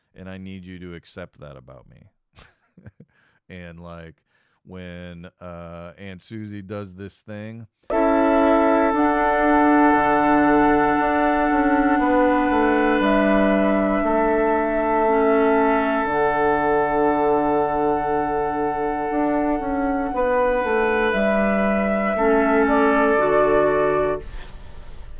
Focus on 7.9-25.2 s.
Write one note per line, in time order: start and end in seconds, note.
7.90 8.93 C#4
7.90 8.93 E4
7.90 11.98 A4
7.90 8.92 E5
8.93 9.94 D4
8.93 15.06 D4
8.93 13.02 F#5
9.94 10.95 D3
10.99 11.50 D4
11.50 11.98 C#4
11.98 12.49 B3
11.98 14.04 B4
12.50 12.99 A3
12.99 14.01 G3
12.99 16.07 E5
14.03 16.04 A3
14.03 20.14 A4
15.07 16.07 C#4
16.04 19.09 D3
16.04 22.17 D4
16.04 21.12 F#5
19.10 19.59 D4
19.59 20.10 C#4
20.14 20.63 B3
20.14 22.16 B4
20.63 21.13 A3
21.12 22.14 G3
21.12 22.64 E5
22.14 23.16 A3
22.14 23.17 C#4
22.14 24.19 A4
22.67 24.19 D5
23.16 24.18 D3
23.16 24.19 F#4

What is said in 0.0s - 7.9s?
and I need you to accept that about me." and like when uh Aunt Susie does this thing,